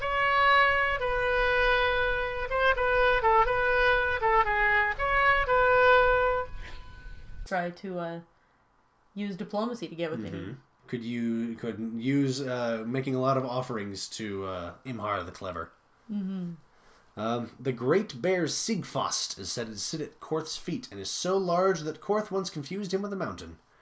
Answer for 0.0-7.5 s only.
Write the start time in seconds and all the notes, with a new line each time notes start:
0.00 C#5
1.00 B4
2.50 C5
2.76 B4
3.22 A4
3.46 B4
4.21 A4
4.44 G#4
4.98 C#5
5.47 B4